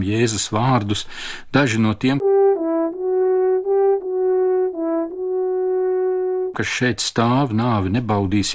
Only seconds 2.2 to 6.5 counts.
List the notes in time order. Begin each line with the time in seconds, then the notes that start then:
2.20 G4
2.55 E4
2.92 F#4
3.63 G4
4.00 F#4
4.73 E4
5.10 F#4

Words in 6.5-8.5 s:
kas šeit stāv, nāvi nebaudīs,